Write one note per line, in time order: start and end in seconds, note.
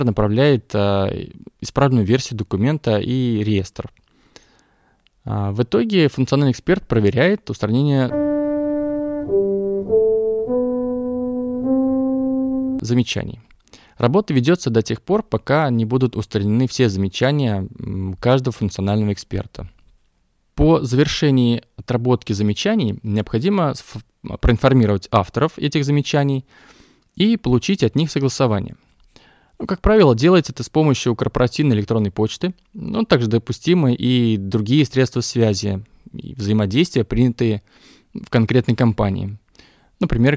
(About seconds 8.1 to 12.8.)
8.10 9.27 D4
9.27 9.86 G3
9.88 10.46 A3
10.46 11.62 B3
11.62 12.80 C4